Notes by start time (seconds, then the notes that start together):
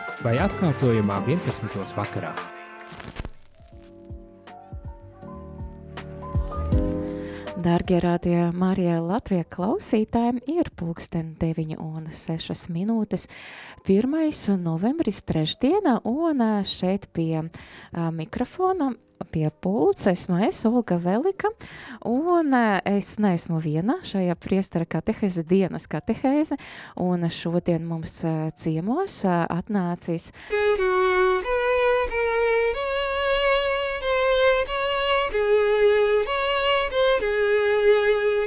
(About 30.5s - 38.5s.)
30.50 G#4
30.78 F#4
31.44 B4
32.10 A#4
32.73 C#5
34.01 C5
34.67 C#5
35.31 G#4
36.26 C#5
36.90 C5
37.20 G#4